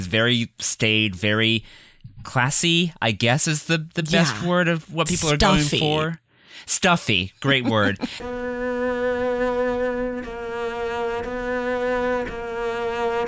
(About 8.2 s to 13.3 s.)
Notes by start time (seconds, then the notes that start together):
8.20 B3
10.23 A#3
11.24 B3
12.28 A#3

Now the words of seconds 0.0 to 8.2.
is very staid, very classy. I guess is the the best word of what people Stuffy. are going for. Stuffy, great word.